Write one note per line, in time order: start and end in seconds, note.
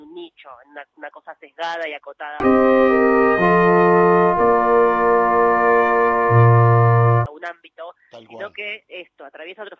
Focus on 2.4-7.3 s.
2.40 3.37 C4
2.40 3.37 G4
2.40 2.90 C5
2.40 4.37 D#5
2.90 3.38 A#4
3.37 4.34 F3
3.37 7.26 F4
3.37 4.36 A4
4.36 6.29 A#3
4.36 7.26 A#4
4.36 7.26 D5
6.29 7.26 A#2